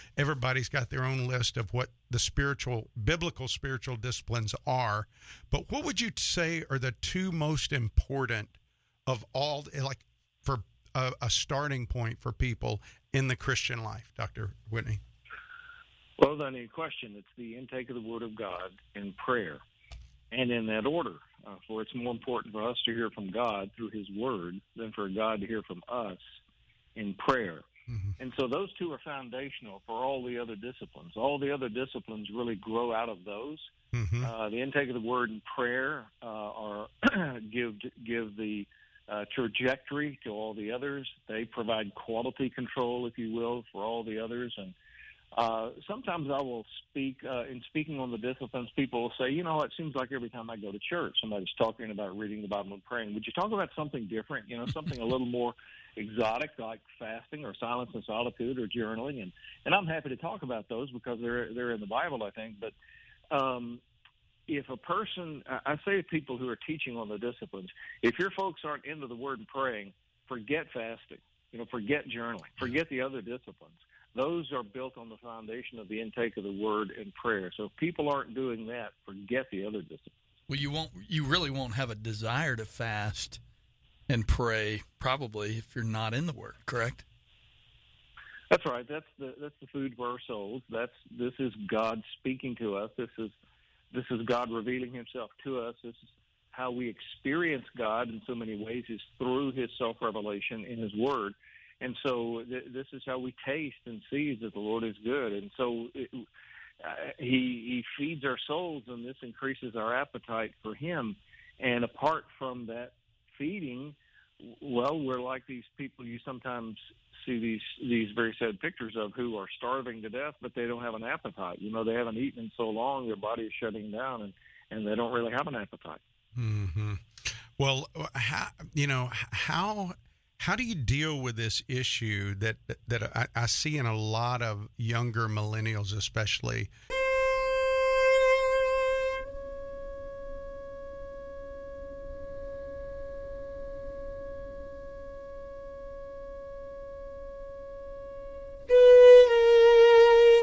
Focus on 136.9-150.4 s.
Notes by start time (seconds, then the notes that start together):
136.90 C5
139.24 C#5
148.69 B4
149.27 A#4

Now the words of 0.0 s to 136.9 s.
everybody's got their own list of what the spiritual biblical spiritual disciplines are but what would you say are the two most important of all like for a, a starting point for people in the christian life dr whitney Well, without any question, it's the intake of the Word of God in prayer, and in that order. Uh, for it's more important for us to hear from God through His Word than for God to hear from us in prayer. And so those two are foundational for all the other disciplines. All the other disciplines really grow out of those. mm-hmm. Uh, the intake of the Word and prayer uh, are give give the uh, trajectory to all the others. They provide quality control, if you will, for all the others. And uh, sometimes I will speak uh, in speaking on the disciplines. People will say, you know, it seems like every time I go to church, somebody's talking about reading the Bible and praying. Would you talk about something different? You know, something a little more exotic, like fasting or silence and solitude or journaling. And and I'm happy to talk about those because they're they're in the Bible, I think. But um, if a person, I say to people who are teaching on the disciplines, if your folks aren't into the Word and praying, forget fasting. You know, forget journaling. Forget the other disciplines. Those are built on the foundation of the intake of the Word and prayer. So if people aren't doing that, forget the other disciplines. Well, you won't. You really won't have a desire to fast and pray, probably, if you're not in the Word. Correct? That's right. That's the that's the food for our souls. That's this is God speaking to us. This is this is God revealing Himself to us. This is how we experience God in so many ways is through His self revelation in His Word. And so th- this is how we taste and see that the Lord is good. And so it, uh, He He feeds our souls, and this increases our appetite for Him. And apart from that feeding, well, we're like these people you sometimes see these these very sad pictures of who are starving to death, but they don't have an appetite. You know, they haven't eaten in so long, their body is shutting down, and and they don't really have an appetite. hmm Well, how, you know how how do you deal with this issue that that I, I see in a lot of younger millennials, especially